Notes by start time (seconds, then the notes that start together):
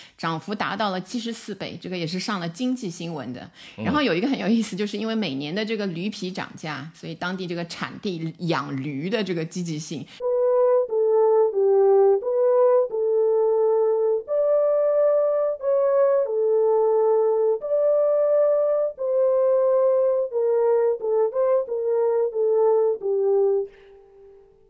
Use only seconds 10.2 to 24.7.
10.20 B4
10.89 A4
11.52 G4
12.21 B4
12.90 A4
14.27 D5
15.60 C#5
16.25 A4
17.60 D5
18.97 C5
20.31 A#4
21.00 A4
21.32 C5
21.68 A#4
22.32 A4
23.01 G4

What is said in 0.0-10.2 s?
涨幅达到了七十四倍，这个也是上了经济新闻的。然后有一个很有意思，就是因为每年的这个驴皮涨价，所以当地这个产地养驴的这个积极性